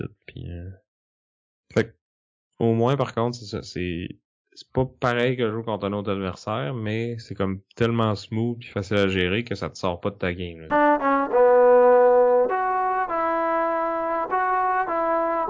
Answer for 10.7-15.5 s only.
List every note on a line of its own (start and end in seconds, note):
10.70 10.99 D4
10.99 11.29 C#4
11.32 12.49 B3
12.49 13.08 F#4
13.08 14.28 E4
14.30 14.87 F#4
14.87 15.47 E4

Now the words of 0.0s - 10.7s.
it, puis... Euh... Fait que, au moins, par contre, c'est ça, c'est... C'est pas pareil que jouer contre un autre adversaire, mais c'est comme tellement smooth puis facile à gérer que ça te sort pas de ta game.